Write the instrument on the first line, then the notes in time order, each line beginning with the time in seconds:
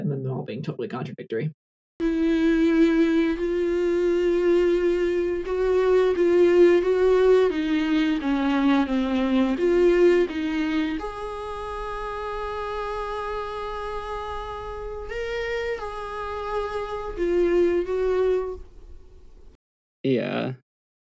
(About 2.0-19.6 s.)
viola
2.00 E4
3.37 F4
5.45 F#4
6.16 F4
6.82 F#4
7.50 D#4
8.21 C#4
8.86 C4
9.58 F4
10.29 D#4
10.99 G#4
15.10 A#4
15.78 G#4
17.17 F4
17.85 F#4